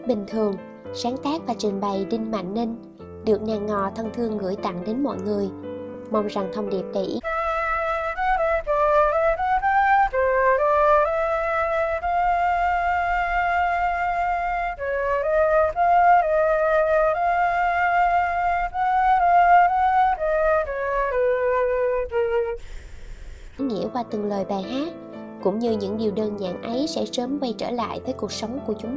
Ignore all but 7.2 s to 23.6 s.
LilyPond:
\new Staff \with { instrumentName = "flute" } { \time 4/4 \tempo 4 = 125 e''2 fis''8 e''8 d''4 | e''8 fis''8 g''4 c''4 d''4 | e''2 f''2~ | f''2.~ f''8. cis''16~ |
cis''8. dis''4 f''4 dis''4~ dis''16~ | dis''8. f''2.~ f''16 | fis''4 f''4 fis''4 dis''4 | cis''4 b'2 ais'4 | }